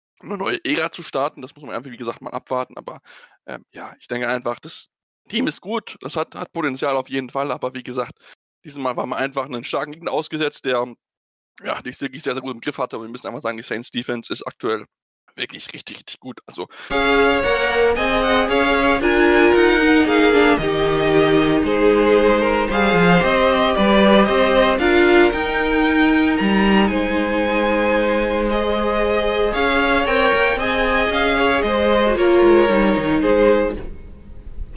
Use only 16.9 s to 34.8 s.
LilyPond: <<
  \new Staff \with { instrumentName = "violin" } { \time 4/4 \tempo 4 = 114 f''4 fis''4 gis''8 fis''8 f''4 | gis''4 fis''4 f''4 dis''4~ | dis''4 c''2 f''4 | dis''4 d''4 dis''4 f''4 |
g''2 ais''4 gis''4~ | gis''2 dis''2 | f''4 g''4 gis''4 f''4 | dis''4 cis''2 c''4 | }
  \new Staff \with { instrumentName = "violin" } { \time 4/4 cis''2 dis''4 cis''4 | ais'2 gis'4 g'4~ | g'4 gis'4. ais'8 c''4~ | c''4 b'4 c''4 ais'4~ |
ais'2. c''4~ | c''1 | cis''2 dis''4. cis''8 | c''4 ais'2 gis'4 | }
  \new Staff \with { instrumentName = "viola" } { \time 4/4 gis'4 ais'4 gis'2 | f'4. dis'4 d'8 dis'4~ | dis'2. gis'4 | g'2. f'4 |
dis'1~ | dis'2 gis'2~ | gis'4 ais'4 gis'2~ | gis'8. fis'16 f'4 dis'2 | }
  \new Staff \with { instrumentName = "cello" } { \time 4/4 cis'4 ais4 c'4 cis'4 | d'4 dis'4 ais4 dis4~ | dis4 gis2 g8 f8 | c'4 g4 c'4 d'4 |
dis'2 g4 gis4~ | gis1 | cis'4 c'8 ais8 c'4 cis'4 | gis4 ais8 gis8 g8 dis8 gis4 | }
>>